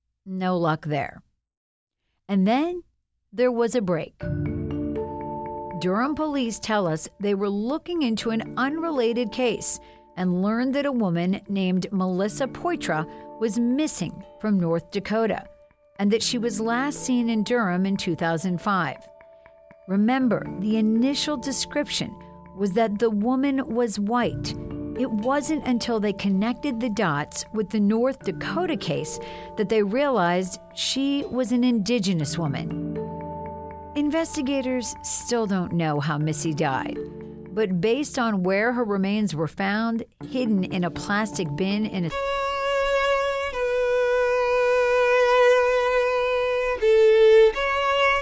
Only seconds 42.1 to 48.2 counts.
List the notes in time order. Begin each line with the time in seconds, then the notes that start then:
42.10 C#5
43.52 B4
46.80 A4
47.54 C#5